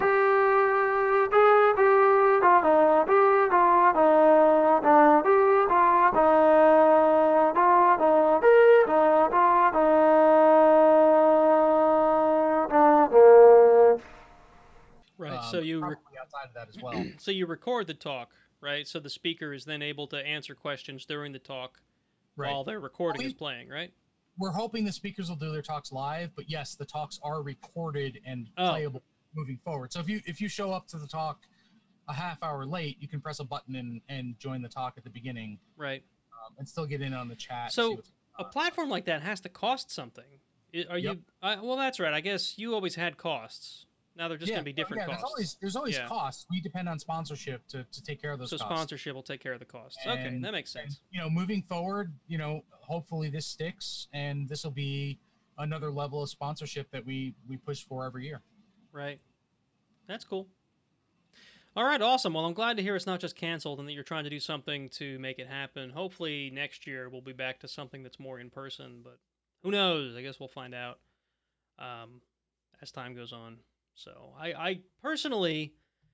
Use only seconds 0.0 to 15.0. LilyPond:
\new Staff \with { instrumentName = "trombone" } { \time 4/4 \tempo 4 = 137 g'2. gis'4 | g'4. f'8 dis'4 g'4 | f'4 dis'2 d'4 | g'4 f'4 dis'2~ |
dis'4~ dis'16 f'4 dis'4 ais'8.~ | ais'16 dis'4 f'4 dis'4.~ dis'16~ | dis'1~ | dis'4 d'4 ais2 | }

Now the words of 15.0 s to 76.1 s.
Right. Um, so you re- outside of that as well. so you record the talk, right? So the speaker is then able to answer questions during the talk right. while their recording Well, is playing, right? we're hoping the speakers will do their talks live, but yes, the talks are recorded and Oh. playable moving forward. So if you if you show up to the talk a half hour late, you can press a button and, and join the talk at the beginning Right. um, and still get in on the chat. So, A platform like that has to cost something. Are Yep. you? I, well, that's right. I guess you always had costs. Now they're just yeah, going to be different yeah, costs. There's always there's always Yeah. costs. We depend on sponsorship to, to take care of those so costs. sponsorship will take care of the costs. okay, that makes and, sense. you know, moving forward, you know, hopefully this sticks and this will be another level of sponsorship that we we push for every year. Right. That's cool. All right, awesome. Well, I'm glad to hear it's not just canceled and that you're trying to do something to make it happen. Hopefully, next year we'll be back to something that's more in person, but who knows? I guess we'll find out um, as time goes on. So, I, I personally,